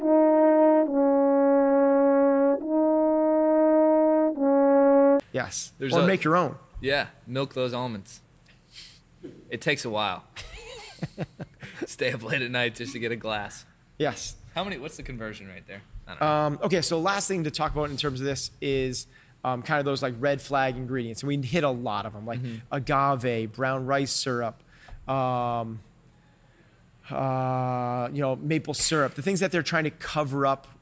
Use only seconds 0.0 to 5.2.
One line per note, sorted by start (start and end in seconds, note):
0.00 0.85 D#4
0.85 2.59 C#4
2.60 4.34 D#4
4.34 5.20 C#4